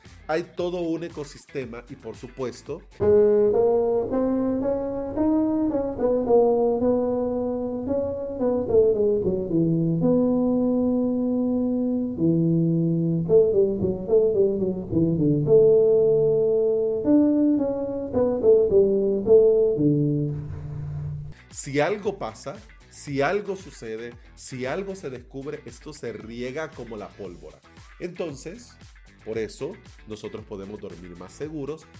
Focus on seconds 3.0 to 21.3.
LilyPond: \new Staff \with { instrumentName = "tuba" } { \time 4/4 \tempo 4 = 111 gis4 ais4 c'4 cis'4 | dis'4 cis'8 b8 ais4 b4~ | b4 cis'4 b8 a8 gis8 fis8 | e4 b2.~ |
b4 e2 a8 g8 | fis8 a8 g8 fis8 e8 d8 a4~ | a2 d'4 cis'4 | b8 a8 g4 a4 d4 | }